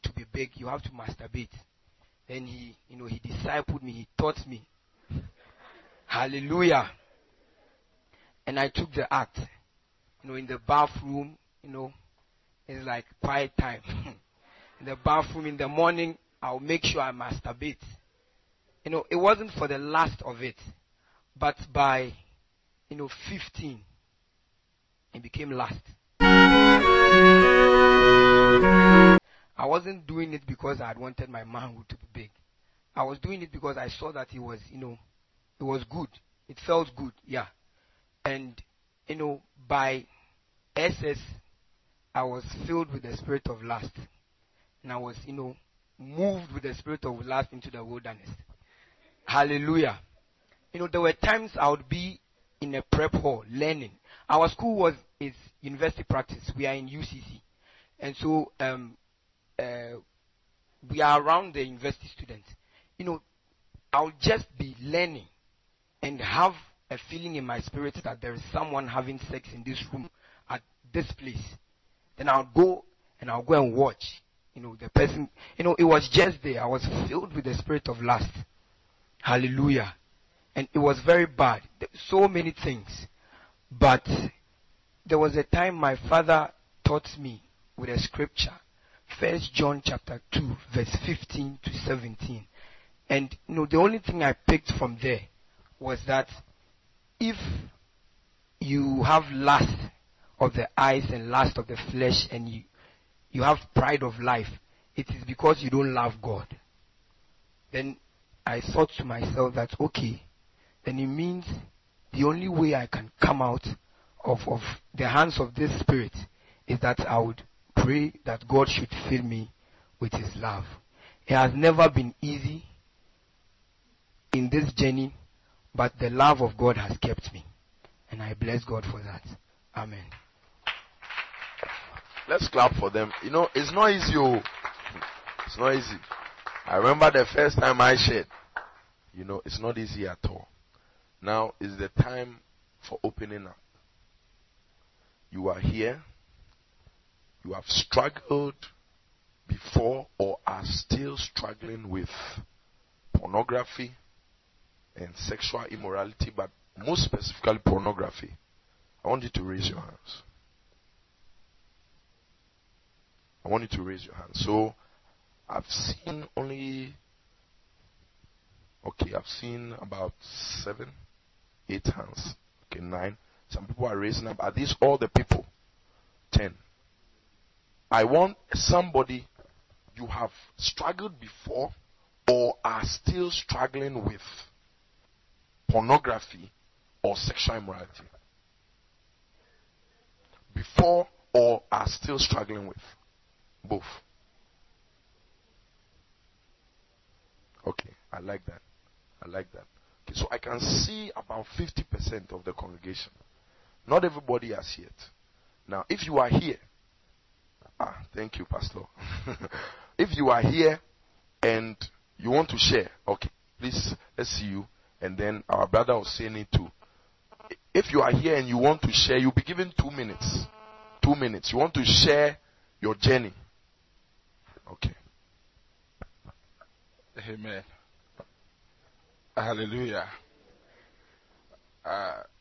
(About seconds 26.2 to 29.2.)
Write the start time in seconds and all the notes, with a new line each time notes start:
26.20 F#3 C#4 A#4 F#5
26.50 G#3 B4
26.78 A#3 F#4 C#5
27.11 F#3
27.40 B3 D#5
27.72 B4
28.00 B2
28.60 F#3 A#4 C#5
28.90 E4